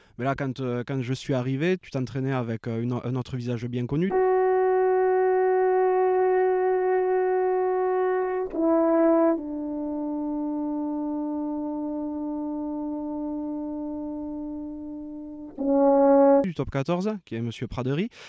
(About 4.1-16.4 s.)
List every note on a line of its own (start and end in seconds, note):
4.10 8.49 F#4
8.53 9.37 E4
9.37 15.55 D4
15.57 16.44 C#4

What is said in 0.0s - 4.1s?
Mais là quand, quand je suis arrivé tu t'entraînais avec un autre visage bien connu